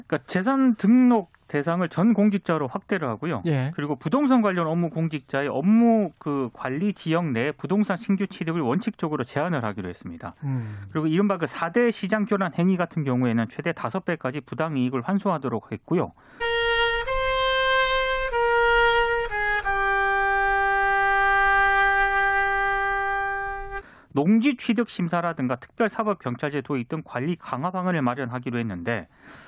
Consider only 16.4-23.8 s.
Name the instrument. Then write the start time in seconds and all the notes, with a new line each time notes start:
oboe
16.40 A#4
17.06 C5
18.31 A#4
19.30 G#4
19.64 G4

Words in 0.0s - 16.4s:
그러니까 재산 등록 대상을 전 공직자로 확대를 하고요. 예. 그리고 부동산 관련 업무 공직자의 업무 그 관리 지역 내 부동산 신규 취득을 원칙적으로 제한을 하기로 했습니다. 음. 그리고 이른바 그 4대 시장 교란 행위 같은 경우에는 최대 5배까지 부당 이익을 환수하도록 했고요.